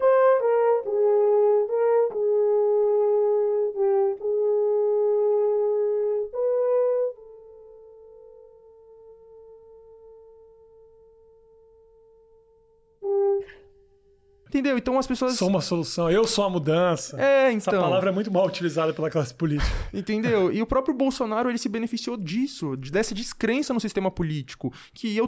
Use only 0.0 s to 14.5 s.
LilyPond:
\new Staff \with { instrumentName = "horn" } { \time 4/4 \tempo 4 = 143 c''4 ais'4 gis'2 | ais'4 gis'2.~ | gis'4 g'4 gis'2~ | gis'2. b'4~ |
b'4 a'2.~ | a'1~ | a'1~ | a'2. g'4 | }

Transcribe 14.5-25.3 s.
Entendeu? Então as pessoas. Sou uma solução, eu sou a mudança. É, então. Essa palavra é muito mal utilizada pela classe política. Entendeu? E o próprio Bolsonaro, ele se beneficiou disso, dessa descrença no sistema político, que eu